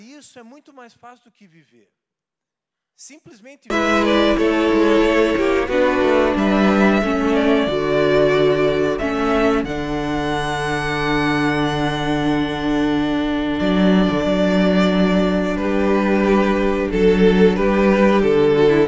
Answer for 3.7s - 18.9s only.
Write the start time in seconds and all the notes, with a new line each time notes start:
3.70 G#3 E4 B4 E5
4.05 D5
4.37 A3 A4 C#5
4.73 G#3
5.01 A3
5.37 A#3 G4
5.68 B3 D4 F#4 B4
6.01 A3
6.35 G3 B4 E5
7.02 A3 C#4 A4
7.35 D5
7.67 D3 F#4
8.98 A3 C#4 E5
9.63 D3 D4 F#5
13.59 F#3 D5
14.10 D3
14.24 F#3
15.56 G3 B4
15.62 G4
16.90 F#3 A4
17.55 G3 G4 B4
18.22 D3 A4
18.56 F#4
18.69 E4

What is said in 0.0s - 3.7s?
isso é muito mais fácil do que viver. Simplesmente